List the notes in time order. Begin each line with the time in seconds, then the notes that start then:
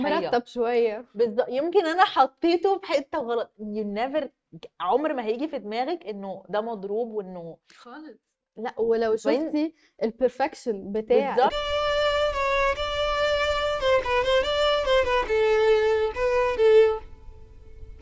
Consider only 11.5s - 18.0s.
11.50 D5
12.33 C#5
12.76 D5
13.80 C5
14.04 B4
14.24 C5
14.43 D5
14.85 C5
15.04 B4
15.27 A4
16.15 B4
16.56 A4